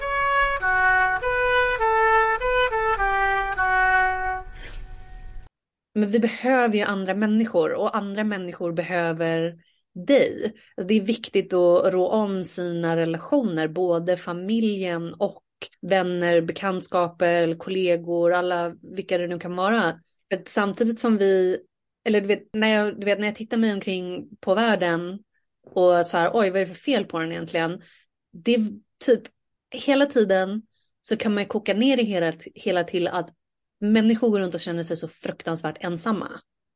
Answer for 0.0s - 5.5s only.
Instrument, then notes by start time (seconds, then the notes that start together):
oboe
0.00 C#5
0.60 F#4
1.22 B4
1.79 A4
2.40 B4
2.70 A4
2.97 G4
3.56 F#4